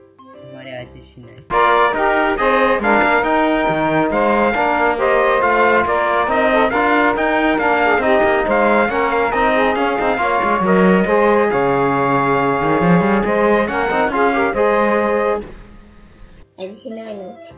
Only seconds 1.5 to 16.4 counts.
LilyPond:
<<
  \new Staff \with { instrumentName = "trumpet" } { \time 4/4 \tempo 4 = 138 d''4 ais'4 dis''4 f''4 | g''2 f''2 | dis''4 f''4 d''4 dis''4 | f''4 g''4 f''4 dis''4 |
f''4 fis''8 f''8 dis''4 f''4~ | f''4 dis''2 f''4~ | f''2. dis''4 | fis''4 f''4 dis''2 | }
  \new Staff \with { instrumentName = "saxophone" } { \time 4/4 ais'4 g'4 c''4 ais'4~ | ais'2 c''4 ais'4 | c''2 ais'4. a'8 | ais'2~ ais'8 gis'8 g'4 |
c''4 ais'4. gis'4. | cis''2 c''4 cis''4~ | cis''2. c''4 | ais'4 gis'8 ais'8 c''2 | }
  \new Staff \with { instrumentName = "trombone" } { \time 4/4 f'4 dis'4 gis'4 d'4 | dis'2. d'4 | g'4 f'2 dis'4 | f'4 dis'4 d'4 dis'4~ |
dis'4 cis'4 dis'4 cis'8 dis'8 | f'4 ais'4 gis'2~ | gis'1 | cis'8 dis'8 f'8 g'8 gis'2 | }
  \new Staff \with { instrumentName = "cello" } { \time 4/4 ais4 dis'4 c'4 gis8 ais8 | dis'4 dis4 gis4 ais4~ | ais4 a4 ais4 c'4 | d'4 dis'4 ais4 c'8 ais8 |
gis4 ais4 c'4 cis'8 c'8 | ais8 gis8 fis4 gis4 cis4~ | cis4. dis8 f8 g8 gis4 | ais8 c'8 cis'4 gis2 | }
>>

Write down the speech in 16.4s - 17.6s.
味しないの？